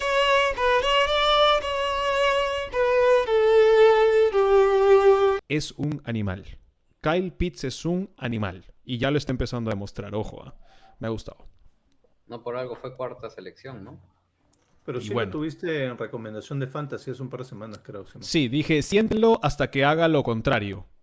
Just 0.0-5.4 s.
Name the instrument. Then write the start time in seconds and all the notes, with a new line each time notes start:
violin
0.00 C#5
0.56 B4
0.82 C#5
1.07 D5
1.61 C#5
2.72 B4
3.26 A4
4.31 G4